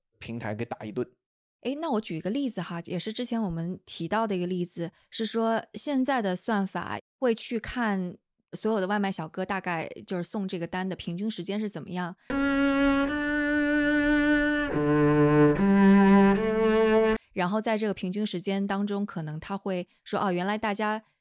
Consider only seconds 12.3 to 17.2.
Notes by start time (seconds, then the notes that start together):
12.30 C#4
13.08 D4
14.74 D3
15.58 G3
16.35 A3